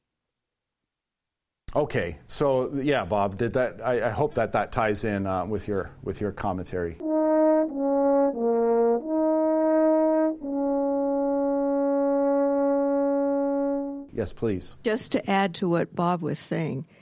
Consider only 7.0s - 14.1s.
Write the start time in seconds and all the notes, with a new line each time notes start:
7.00 D#4
7.68 C#4
8.33 A#3
9.00 D#4
10.41 C#4